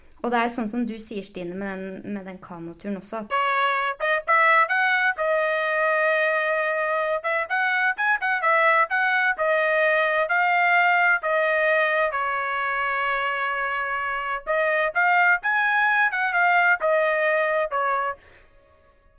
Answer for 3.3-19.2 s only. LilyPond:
\new Staff \with { instrumentName = "trumpet" } { \time 4/4 \tempo 4 = 129 cis''4. dis''8 e''4 fis''4 | dis''1~ | dis''8 e''8 fis''4 gis''8 fis''8 e''4 | fis''4 dis''2 f''4~ |
f''4 dis''2 cis''4~ | cis''1 | dis''4 f''4 gis''4. fis''8 | f''4 dis''2 cis''4 | }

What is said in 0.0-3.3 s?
Og det er sånn som du sier, Stine, med den, med den kanoturen også, at